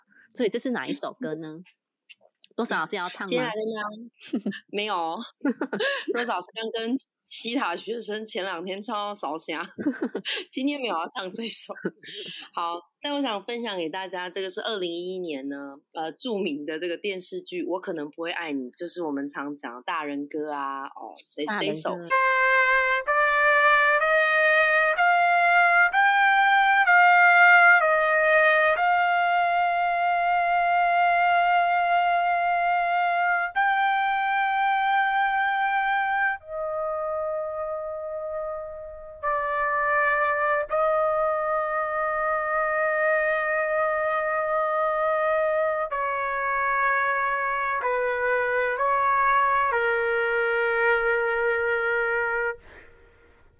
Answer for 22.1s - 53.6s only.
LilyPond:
\new Staff \with { instrumentName = "trumpet" } { \time 4/4 \tempo 4 = 63 c''4 d''4 dis''4 f''4 | g''4 f''4 dis''4 f''4~ | f''1 | g''2. dis''4~ |
dis''2 d''4. dis''8~ | dis''1~ | dis''4 cis''2 b'4 | cis''4 ais'2. | }